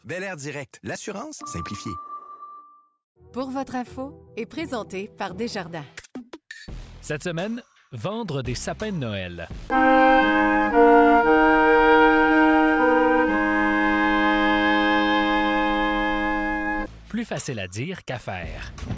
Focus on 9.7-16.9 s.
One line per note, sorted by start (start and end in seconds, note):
9.70 10.21 C4
9.70 10.69 D#4
9.70 10.71 C5
9.70 10.21 G5
10.21 10.72 G#3
10.21 10.72 G#5
10.69 11.24 A#3
10.69 11.20 D4
10.69 13.27 A#4
10.69 11.23 F5
11.21 12.26 D#3
11.21 16.85 D#4
11.21 13.26 G5
12.28 12.77 D#4
12.77 13.27 B3
13.26 16.86 G#3
13.26 16.86 C5
13.26 16.85 G#5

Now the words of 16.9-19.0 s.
Plus facile à dire qu'à faire.